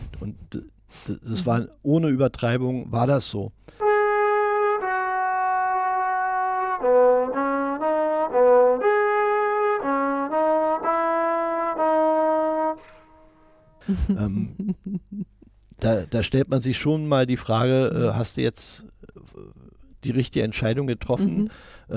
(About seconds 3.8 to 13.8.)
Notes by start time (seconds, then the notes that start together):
3.80 G#4
4.80 F#4
6.80 B3
7.33 C#4
7.80 D#4
8.32 B3
8.80 G#4
9.82 C#4
10.30 D#4
10.83 E4
11.76 D#4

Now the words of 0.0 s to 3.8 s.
Und das war ohne Übertreibung, war das so.